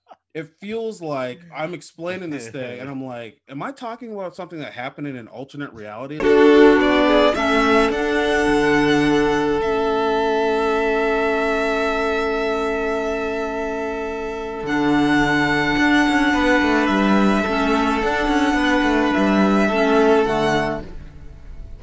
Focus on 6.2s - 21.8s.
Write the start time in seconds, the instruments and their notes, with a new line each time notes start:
6.20 clarinet D4, violin F#4 A4
6.26 cello D4
6.76 cello B3, violin D5
7.06 violin G#4
7.34 cello A3, clarinet C#4, violin A4 E5
7.90 cello D4, clarinet D4, violin F#5
8.47 cello D3
9.59 cello A3, clarinet C#4, violin E5
14.63 cello D3, clarinet D4, violin F#5
15.78 cello D4
16.08 cello C#4
16.33 cello B3, violin B4
16.62 cello A3
16.86 cello G3, violin E5
17.41 cello A3, clarinet C#4, violin A4
18.01 cello D4, clarinet D4, violin F#5
18.28 cello C#4
18.53 cello B3, violin B4
18.82 cello A3
19.13 cello G3, violin E5
19.67 cello A3, clarinet C#4, violin A4
20.24 cello D3, clarinet A3, violin F#5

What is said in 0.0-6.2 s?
It feels like I'm explaining this thing, and I'm like, "Am I talking about something that happened in an alternate reality?